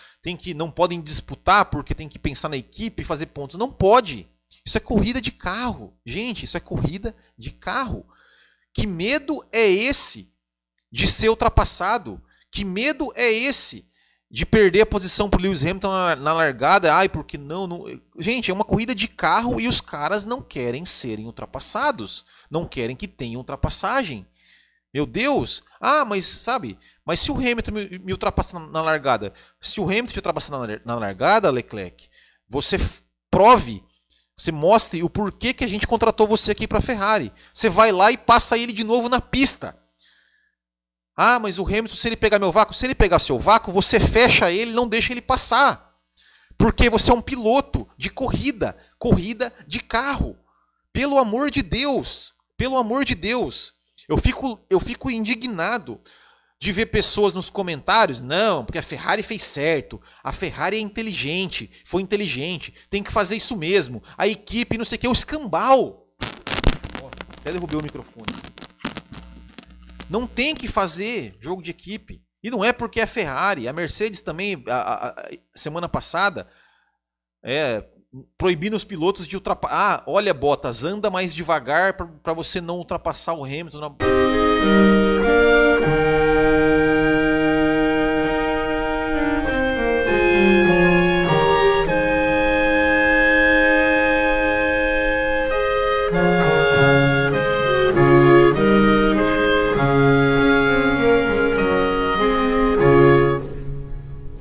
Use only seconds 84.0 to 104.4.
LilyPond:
<<
  \new Staff \with { instrumentName = "oboe" } { \time 4/4 \tempo 4 = 99 dis''2 f''4 g''4~ | g''1~ | g''2 gis''2 | ais''4 gis''2.~ |
gis''2. dis''4 | f''2 dis''4 cis''4 | dis''4 c''4 f''2~ | f''4 dis''2 cis''4 | }
  \new Staff \with { instrumentName = "clarinet" } { \time 4/4 g'8 gis'8 ais'2.~ | ais'1~ | ais'4 c''2 cis''4~ | cis''4 c''2.~ |
c''1 | cis''2 c''4 gis'4 | ais'4 gis'2. | ais'2 gis'2 | }
  \new Staff \with { instrumentName = "viola" } { \time 4/4 dis'2 d'4 dis'4~ | dis'1~ | dis'2 f'2 | g'4 dis'2.~ |
dis'2. gis'4~ | gis'2~ gis'8 fis'8 f'4 | dis'2 cis'2~ | cis'2 c'4 f'4 | }
  \new Staff \with { instrumentName = "double bass" } { \time 4/4 c'4 g4 ais4 dis4~ | dis2. dis'4~ | dis'8 d'8 c'8 ais8 gis8 g8 f4 | dis4 gis2.~ |
gis1 | f8 dis8 cis4 gis4 cis4 | g4 gis4 cis4 cis'8 c'8 | ais8 gis8 fis4 gis4 cis4 | }
>>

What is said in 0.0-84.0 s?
tem que não podem disputar porque tem que pensar na equipe e fazer pontos. Não pode. Isso é corrida de carro. Gente, isso é corrida de carro. Que medo é esse de ser ultrapassado? Que medo é esse de perder a posição para Lewis Hamilton na, na, largada? Ai, porque não, não? Gente, é uma corrida de carro e os caras não querem serem ultrapassados. Não querem que tenha ultrapassagem. Meu Deus! Ah, mas sabe? Mas se o Hamilton me, me ultrapassar na, na, largada, se o Hamilton te ultrapassar na, na largada, Leclerc, você prove você mostre o porquê que a gente contratou você aqui para Ferrari. Você vai lá e passa ele de novo na pista. Ah, mas o Hamilton, se ele pegar meu vácuo, se ele pegar seu vácuo, você fecha ele, não deixa ele passar. Porque você é um piloto de corrida, corrida de carro. Pelo amor de Deus, pelo amor de Deus. Eu fico, eu fico indignado de ver pessoas nos comentários, não, porque a Ferrari fez certo, a Ferrari é inteligente, foi inteligente, tem que fazer isso mesmo, a equipe, não sei o que, o escambau. Até derrubei o microfone. Não tem que fazer jogo de equipe. E não é porque é Ferrari. A Mercedes também, a, a, a semana passada, é, proibindo os pilotos de ultrapassar. Ah, olha, Bottas, anda mais devagar para você não ultrapassar o Hamilton.